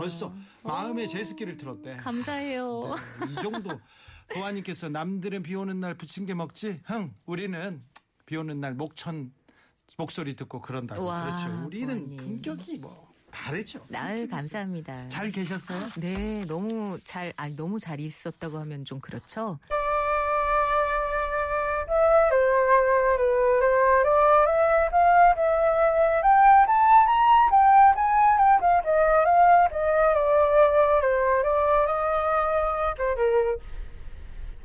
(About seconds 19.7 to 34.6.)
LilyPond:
\new Staff \with { instrumentName = "flute" } { \time 4/4 \tempo 4 = 138 d''1~ | d''4 e''4 c''2 | b'4 c''4 d''4 e''4 | f''4 e''2 g''4 |
a''4 ais''4 g''4 gis''4 | g''8 f''8 dis''4 f''4 dis''4 | d''2 c''4 d''4 | dis''2~ dis''8 c''8 ais'4 | }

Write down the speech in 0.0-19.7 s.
벌써 마음에 제습기를 틀었대. 감사해요. 네, 이 정도. 도아님께서 남들은 비 오는 날 부침개 먹지? 흥, 우리는 비 오는 날 목천 목소리 듣고 그런다고. 와, 그렇죠. 우리는 도아님. 품격이 뭐 다르죠. 나을 감사합니다. 잘 계셨어요? 네, 너무 잘, 아니, 너무 잘 있었다고 하면 좀 그렇죠.